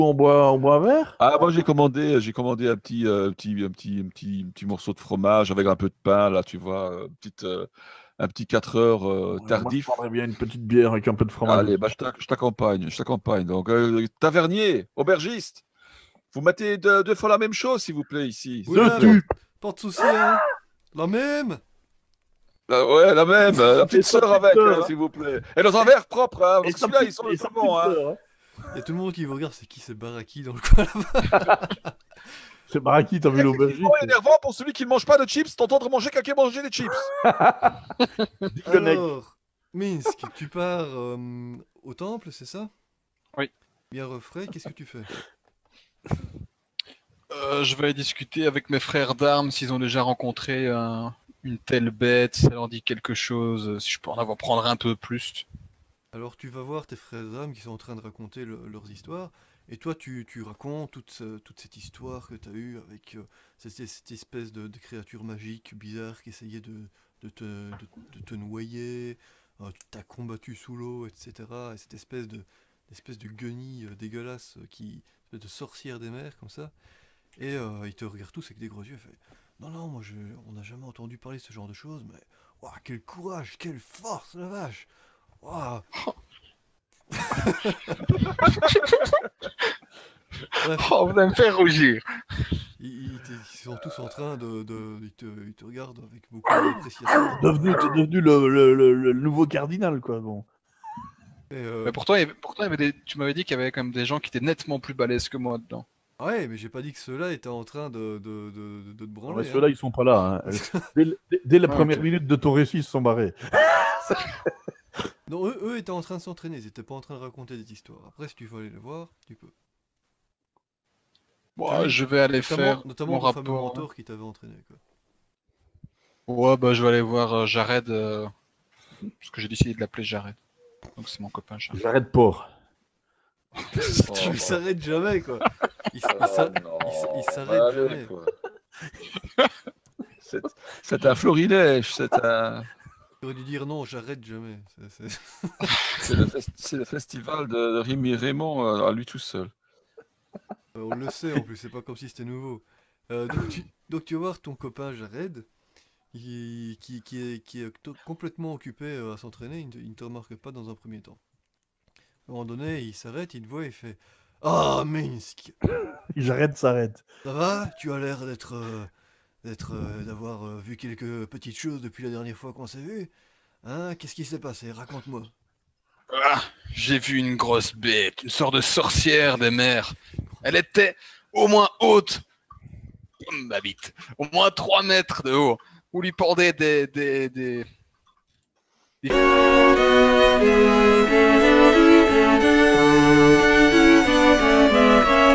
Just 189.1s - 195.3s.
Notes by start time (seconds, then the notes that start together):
189.10 A#3 C#4 F#4 C#5
189.75 B3 D#5
190.39 G#3 G#4
190.45 E5
191.08 A3 C#4 A4
191.41 B3 D4
191.73 C#4 E4
192.07 A3 C#4
192.39 D4 F#5
192.74 D3
193.40 D4
193.71 C#4 E4
194.04 B3 D4 D5
194.39 A3 C#4
194.69 G#3 B3 E5
195.03 A#3 C#4 C#5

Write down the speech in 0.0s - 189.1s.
on boit, on boit un verre? Ah, moi j'ai commandé, j'ai commandé un petit, euh, petit, un petit, un petit, un petit morceau de fromage avec un peu de pain, là, tu vois, euh, petite, euh, un petit 4 heures euh, Moi, je tardif. prendrais bien une petite bière avec un peu de fromage. Allez, bah, je t'ac- je t'accompagne, je t'accompagne. Donc, euh, tavernier, aubergiste, vous mettez deux, deux fois la même chose, s'il vous plaît, ici. Oui, Deux là, Pas de soucis, hein La même La- ouais, la même, la petite sœur avec, hein, hein. s'il vous plaît. Et dans un verre propre, hein, Et parce que celui-là, ils sont, sont petite bons. Hein. hein. Il y a tout le monde qui vous regarde, c'est qui c'est Baraki dans le coin là-bas? C'est Baraki, t'as vu C'est l'aubergiste vraiment énervant pour celui qui ne mange pas de chips, t'entendre manger quelqu'un manger des chips. Alors, Minsk, tu pars euh, au temple, c'est ça? Oui. Bien refrais, qu'est-ce que tu fais? Euh, je vais discuter avec mes frères d'armes s'ils ont déjà rencontré un- une telle bête, si ça leur dit quelque chose, euh, si je peux en avoir prendre un peu plus. Alors tu vas voir tes frères d'âmes qui sont en train de raconter le- leurs histoires, et toi tu, tu racontes toute, toute cette histoire que tu as eue avec euh, cette, espèce de, créature magique bizarre qui essayait de, de, te, de- te noyer, euh, tu t'as combattu sous l'eau, etc. Et cette espèce de, espèce de guenille euh, dégueulasse euh, qui, espèce de sorcière des mers comme ça. Et euh, ils te regardent tous avec des gros yeux, fait Non, non, moi je, on n'a jamais entendu parler de ce genre de choses, mais Ouah, quel courage, quelle force, la vache. Bref, Oh, vous allez me faire rougir. ils, ils te- ils sont tous en train de. de- ils, te, ils te regardent avec beaucoup d'appréciation. Devenu, devenu le, le- le- le nouveau cardinal, quoi. Bon. Et, euh, Mais pourtant, il y avait- pourtant il y avait des... tu m'avais dit qu'il y avait quand même des gens qui étaient nettement plus balèzes que moi dedans. Ouais, mais j'ai pas dit que ceux-là étaient en train de, de, de, de, de te Non, branler. mais hein. Ceux-là, ils sont pas là. hein. Dès, le- dès- dès les Ah, premières ok. minutes de ton récit, ils se sont barrés. Non, eux, eux étaient en train de s'entraîner, ils étaient pas en train de raconter des histoires. Après, si tu veux aller les voir, tu peux. Bon, Oui. je vais aller Notamment, faire notamment mon fameux rapport. mentor qui t'avait entraîné. Quoi. Ouais, bah je vais aller voir euh, Jared, euh, parce que j'ai décidé de l'appeler Jared. Donc c'est mon copain Jared. J'arrête port. tu il s'arrête jamais, quoi. Il, il s'arrête jamais. quoi. C'est- C'est un florilège, c'est un. J'aurais dû dire non, j'arrête jamais. C'est- c'est- C'est le, festival de, de Rémi Raymond euh, à lui tout seul. Euh, On le sait en plus, c'est pas comme si c'était nouveau. Euh, donc, tu, donc tu vas voir ton copain Jared, qui, qui, qui est, qui est to- complètement occupé euh, à s'entraîner, il ne, te- il ne te remarque pas dans un premier temps. À un moment donné, il s'arrête, il te voit, il fait Ah, Minsk, J'arrête, s'arrête. ça va? Tu as l'air d'être. euh, d'être. euh, d'avoir euh, vu quelques petites choses depuis la dernière fois qu'on s'est vu. Hein Qu'est-ce qui s'est passé? Raconte-moi. Ah, j'ai vu une grosse bête, une sorte de sorcière des mers. Elle était au moins haute, comme ma bite, au moins 3 mètres de haut. On lui pendait des, des, des, des